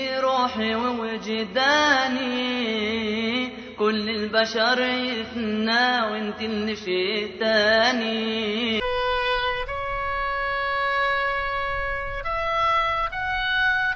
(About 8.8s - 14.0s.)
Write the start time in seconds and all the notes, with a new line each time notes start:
8.80 B4
9.67 C#5
12.24 E5
13.11 F#5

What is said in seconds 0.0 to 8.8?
روحي ووجداني. كل البشر يفنى وانت اللي شيتاني